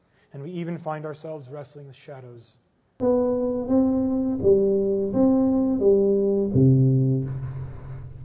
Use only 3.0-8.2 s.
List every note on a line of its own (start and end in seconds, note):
3.00 3.68 B3
3.68 4.38 C4
4.42 5.12 G3
5.13 5.79 C4
5.79 6.50 G3
6.54 7.24 C3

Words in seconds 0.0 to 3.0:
and we even find ourselves wrestling with shadows